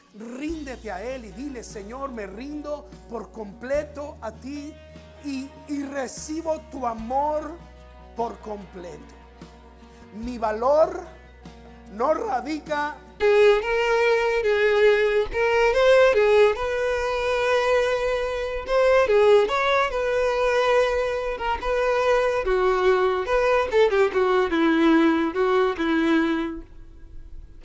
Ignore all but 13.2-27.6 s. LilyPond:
\new Staff \with { instrumentName = "violin" } { \time 4/4 \tempo 4 = 143 gis'4 ais'2 gis'4~ | gis'4 ais'4 c''4 gis'4 | b'1~ | b'4 c''4 gis'4 cis''4 |
b'2.~ b'8 ais'8 | b'2 fis'2 | b'4 a'8 g'8 fis'4 e'4~ | e'4 fis'4 e'2 | }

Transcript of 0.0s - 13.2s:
ríndete a Él y dile, Señor, me rindo por completo a ti y, recibo tu amor por completo. Mi valor no radica